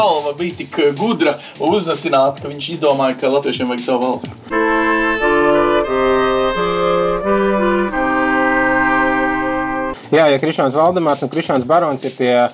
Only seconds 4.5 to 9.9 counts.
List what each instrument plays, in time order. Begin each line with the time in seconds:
4.50 bassoon A3, clarinet E4, oboe A4, flute C5
5.20 bassoon D3, clarinet F4, flute D5
5.53 oboe B4
5.83 bassoon C3, clarinet G4, oboe C5, flute D#5
6.53 bassoon F3, clarinet G#4, flute D5
7.23 bassoon G3, clarinet G4, oboe B4
7.57 clarinet F4
7.88 bassoon C3, clarinet D#4, oboe G4, flute C5